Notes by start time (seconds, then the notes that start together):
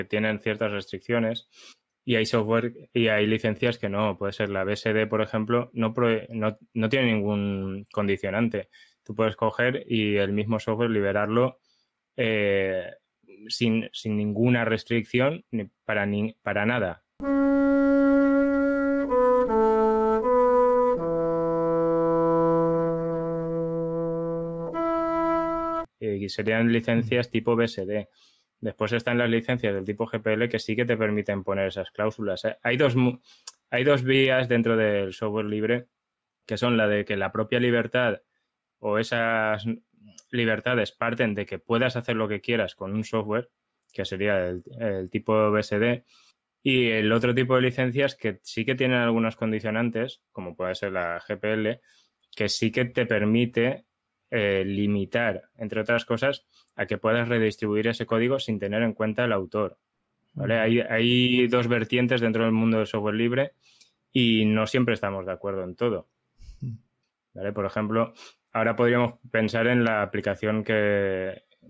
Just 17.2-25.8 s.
17.20 C#4
19.08 B3
19.47 A3
20.21 B3
20.96 E3
24.72 E4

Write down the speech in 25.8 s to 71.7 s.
Eh, serían licencias tipo BSD. Después están las licencias del tipo GPL que sí que te permiten poner esas cláusulas. ¿eh? Hay, dos, hay dos vías dentro del software libre que son la de que la propia libertad o esas libertades parten de que puedas hacer lo que quieras con un software, que sería el, tipo BSD, y el otro tipo de licencias que sí que tienen algunos condicionantes, como puede ser la GPL, que sí que te permite eh, limitar, entre otras cosas, a que puedas redistribuir ese código sin tener en cuenta el autor. ¿vale? Hay, hay dos vertientes dentro del mundo del software libre y no siempre estamos de acuerdo en todo. ¿vale? Por ejemplo, ahora podríamos pensar en la aplicación que